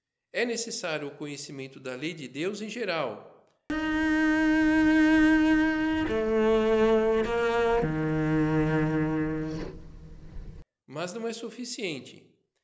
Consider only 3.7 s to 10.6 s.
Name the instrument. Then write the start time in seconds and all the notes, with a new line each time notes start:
cello
3.70 D#4
6.08 A3
7.24 A#3
7.82 D#3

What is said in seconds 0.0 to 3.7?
é necessário o conhecimento da lei de Deus em geral,